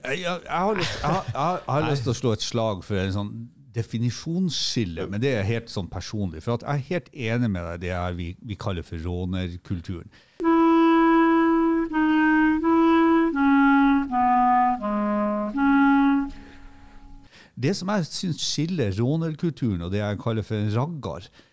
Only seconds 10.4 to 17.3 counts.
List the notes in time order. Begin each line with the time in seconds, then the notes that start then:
10.40 E4
11.90 D#4
12.60 E4
13.31 C#4
14.08 B3
14.77 G#3
15.54 C#4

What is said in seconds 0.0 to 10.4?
Jeg, jeg, har lyst, jeg, har- jeg, har- lyst til å slå et slag for en sånn definisjonsskille, men det er helt sånn personlig. For jeg er helt enig med deg i det vi, vi kaller for rånerkulturen.